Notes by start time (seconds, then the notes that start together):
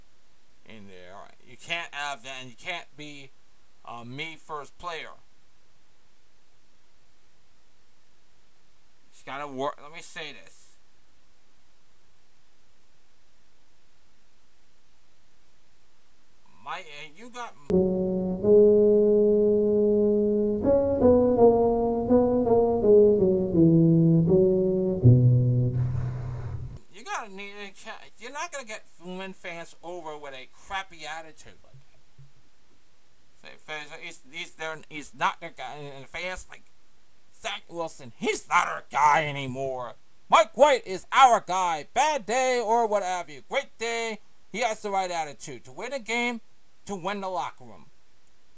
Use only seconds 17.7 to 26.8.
17.70 F#3
18.42 G#3
20.63 C#4
21.01 B3
21.37 A#3
22.08 B3
22.45 A#3
22.82 G#3
23.18 F#3
23.53 E3
24.27 F#3
25.03 B2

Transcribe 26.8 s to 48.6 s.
you gotta need. You're not gonna get women fans over with a crappy attitude he's, there, he's not their guy. And the fans like, Zach Wilson, he's not our guy anymore. Mike White is our guy. Bad day or what have you. Great day. He has the right attitude to win a game, to win the locker room.